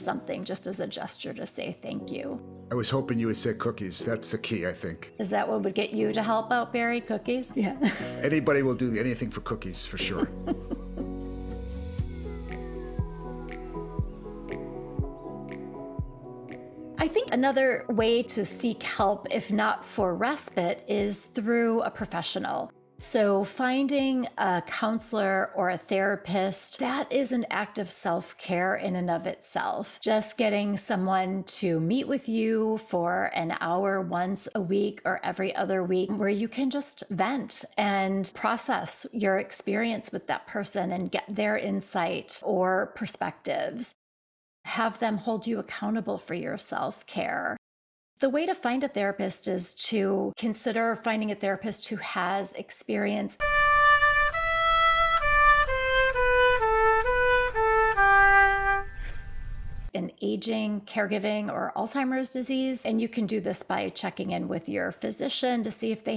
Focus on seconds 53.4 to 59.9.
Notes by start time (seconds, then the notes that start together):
53.40 D5
54.32 E5
55.20 D5
55.67 C5
56.14 B4
56.60 A4
57.04 B4
57.54 A4
57.95 G4